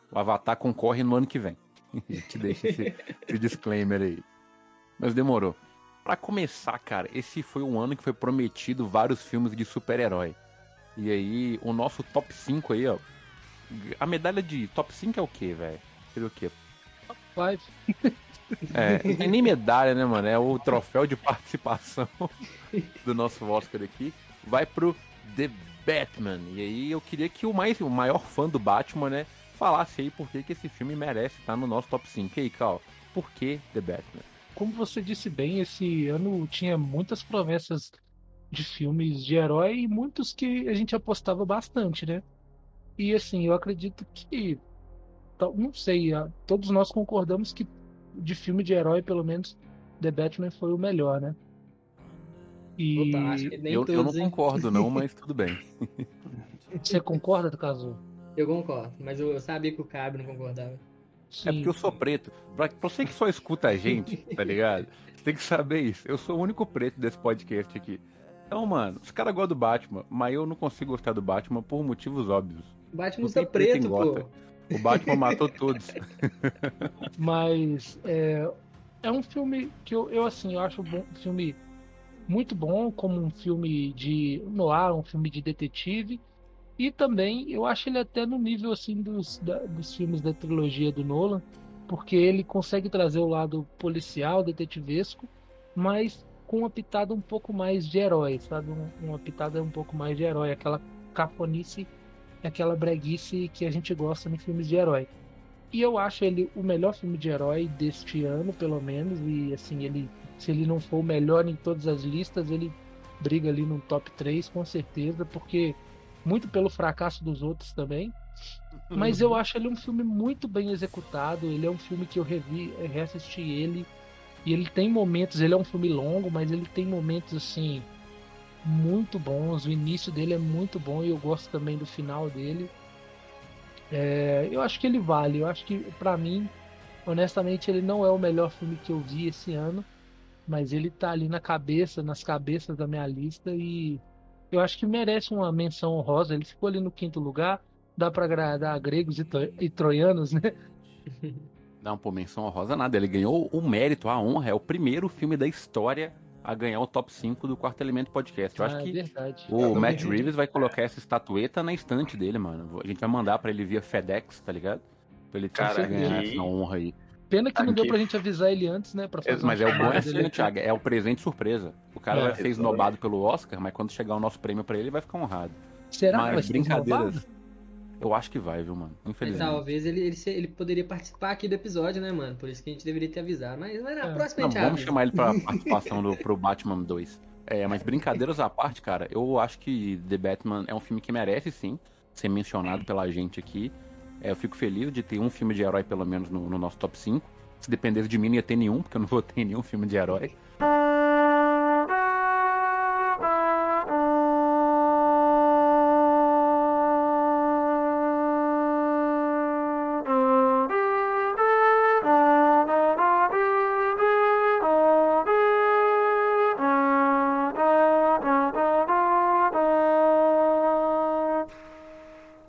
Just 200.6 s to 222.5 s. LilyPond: \new Staff \with { instrumentName = "trombone" } { \time 4/4 \tempo 4 = 92 d'2 fis'2 | e'4 d'2.~ | d'1~ | d'2~ d'8 c'4 g'8~ |
g'8 a'4 d'4 dis'8 f'8 g'8~ | g'8 gis'4 dis'4 gis'4.~ | gis'8 cis'4. dis'4 cis'8 dis'8 | f'4 dis'2. | }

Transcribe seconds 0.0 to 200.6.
O Avatar concorre no ano que vem. A gente deixa esse, esse disclaimer aí. Mas demorou. Para começar, cara, esse foi um ano que foi prometido vários filmes de super-herói. E aí, o nosso top 5 aí, ó. A medalha de top 5 é o quê, velho? Seria o quê? Top 5. É, não tem nem medalha, né, mano? É o troféu de participação do nosso Oscar aqui. Vai pro The Batman. E aí eu queria que o, mais, o maior fã do Batman, né, falasse aí por que, que esse filme merece estar no nosso top 5. E aí, Cal, por que The Batman? Como você disse bem, esse ano tinha muitas promessas de filmes de herói e muitos que a gente apostava bastante, né? E assim, eu acredito que. Não sei, todos nós concordamos que de filme de herói, pelo menos, The Batman foi o melhor, né? E. Opa, eu, todos, eu, não hein? concordo, não, mas tudo bem. Você concorda, caso? Eu concordo, mas eu sabia que o Cabo não concordava. Sim. É porque eu sou preto. Pra, pra você que só escuta a gente, tá ligado? Você tem que saber isso. Eu sou o único preto desse podcast aqui. Então, mano, os caras gostam do Batman, mas eu não consigo gostar do Batman por motivos óbvios. O Batman está preto, pô. O Batman matou todos. Mas é, é um filme que eu, eu assim, eu acho um filme muito bom, como um filme de noir, um filme de detetive. E também eu acho ele até no nível assim dos, da, dos filmes da trilogia do Nolan, porque ele consegue trazer o lado policial, detetivesco, mas com uma pitada um pouco mais de herói, sabe? Uma pitada um pouco mais de herói, aquela cafonice, aquela breguice que a gente gosta em filmes de herói. E eu acho ele o melhor filme de herói deste ano, pelo menos, e assim, ele se ele não for o melhor em todas as listas, ele briga ali no top 3 com certeza, porque muito pelo fracasso dos outros também. Mas eu acho ele um filme muito bem executado. Ele é um filme que eu revi, reassisti ele. E ele tem momentos, ele é um filme longo, mas ele tem momentos assim muito bons. O início dele é muito bom e eu gosto também do final dele. É, eu acho que ele vale. Eu acho que para mim, honestamente, ele não é o melhor filme que eu vi esse ano, mas ele tá ali na cabeça, nas cabeças da minha lista e eu acho que merece uma menção honrosa. Ele ficou ali no quinto lugar. Dá para agradar gregos e, e troianos, né? Não, pô, menção honrosa nada. Ele ganhou o mérito, a honra. É o primeiro filme da história a ganhar o top 5 do Quarto Elemento Podcast. Eu Ah, acho é que verdade. o Matt Reeves vai colocar essa estatueta na estante dele, mano. A gente vai mandar pra ele via FedEx, tá ligado? Pra ele Cara, ganhar que- essa honra aí. Pena que não deu pra gente avisar ele antes, né? Pra fazer Mas uma é o bom é assim. Thiago? É o presente surpresa. O cara É, vai ser esnobado pelo Oscar, mas quando chegar o nosso prêmio pra ele, ele vai ficar honrado. Será que vai mas ser brincadeiras. esnobado? Eu acho que vai, viu, mano? Mas Infelizmente. talvez ele, ele, ele poderia participar aqui do episódio, né, mano? Por isso que a gente deveria ter avisado. Mas, mas na É. próxima a Não, gente vamos avisa. chamar ele pra participação do, pro Batman 2. É, mas brincadeiras à parte, cara, eu acho que The Batman é um filme que merece sim ser mencionado pela gente aqui. É, eu fico feliz de ter um filme de herói, pelo menos, no, no nosso top 5. Se dependesse de mim, não ia ter nenhum, porque eu não votei em nenhum filme de herói.